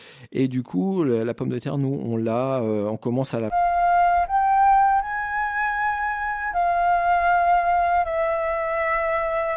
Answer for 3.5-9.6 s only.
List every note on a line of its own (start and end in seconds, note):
3.50 4.26 F5
4.27 5.02 G5
5.02 6.53 G#5
6.53 8.04 F5
8.04 9.56 E5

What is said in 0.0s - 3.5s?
Et du coup, la, pomme de terre, nous, on l'a, euh, on commence à la